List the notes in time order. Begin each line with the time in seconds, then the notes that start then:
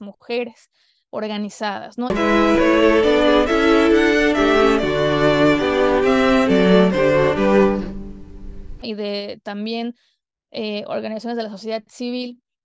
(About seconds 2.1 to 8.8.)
2.10 G#3 B4 E5
2.17 E4
2.58 A3 C#5
2.80 A4
3.02 B3 D4 D5
3.25 G#4
3.46 C#4 E4 A4 E5
3.90 D4 F#5
4.14 D4
4.34 A3 G4 E5
4.60 C#4
4.78 D3 D4 F#4 D5
5.58 B3 G4
6.03 C4 E5
6.46 F#3 A4 D5
6.68 A3
6.90 D3 D4 G4 C5
7.13 F#4
7.35 G3 G4 B4